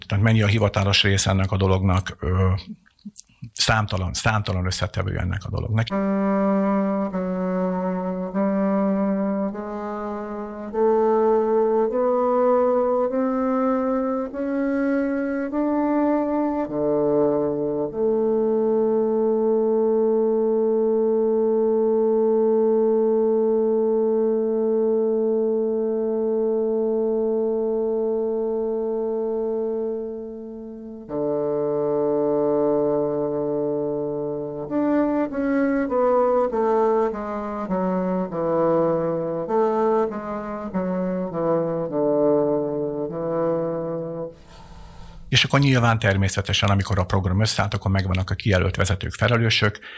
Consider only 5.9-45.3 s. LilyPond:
\new Staff \with { instrumentName = "bassoon" } { \time 4/4 \tempo 4 = 50 g4 fis4 g4 gis4 | a4 b4 c'4 cis'4 | d'4 d4 a2~ | a1~ |
a1~ | a4 d2. | d'8 cis'8 b8 a8 gis8 fis8 e4 | a8 gis8 fis8 e8 d4 e4 | }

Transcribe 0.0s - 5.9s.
Tehát mennyi a hivatalos része ennek a dolognak? Számtalan, számtalan összetevő ennek a dolognak.